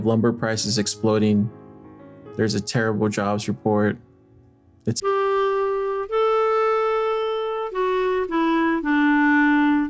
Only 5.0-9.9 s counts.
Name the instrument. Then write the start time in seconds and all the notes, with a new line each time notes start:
clarinet
5.01 G4
6.09 A4
7.71 F#4
8.28 E4
8.82 D4